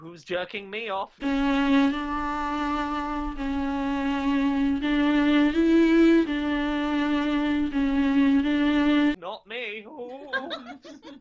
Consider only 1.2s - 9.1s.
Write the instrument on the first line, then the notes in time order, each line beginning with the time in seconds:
viola
1.22 C#4
1.91 D4
3.36 C#4
4.81 D4
5.53 E4
6.26 D4
7.72 C#4
8.43 D4